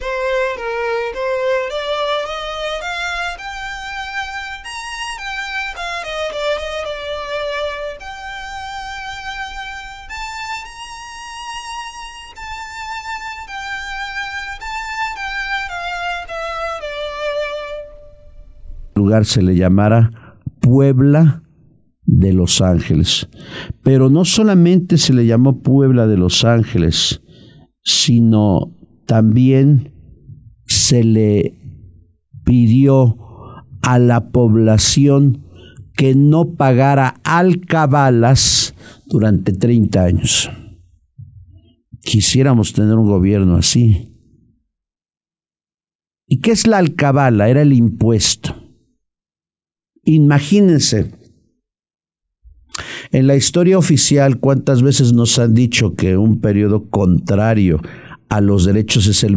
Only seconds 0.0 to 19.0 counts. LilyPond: \new Staff \with { instrumentName = "violin" } { \time 4/4 \tempo 4 = 107 c''4 ais'4 c''4 d''4 | dis''4 f''4 g''2~ | g''16 ais''4 g''4 f''8 dis''8 d''8 dis''16~ | dis''16 d''2 g''4.~ g''16~ |
g''2 a''4 ais''4~ | ais''2 a''2 | g''2 a''4 g''4 | f''4 e''4 d''2 | }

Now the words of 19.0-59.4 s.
lugar se le llamara Puebla de Los Ángeles. Pero no solamente se le llamó Puebla de Los Ángeles, sino también se le pidió a la población que no pagara alcabalas durante 30 años. Quisiéramos tener un gobierno así. ¿Y qué es la alcabala? Era el impuesto. Imagínense, en la historia oficial, ¿cuántas veces nos han dicho que un periodo contrario a los derechos es el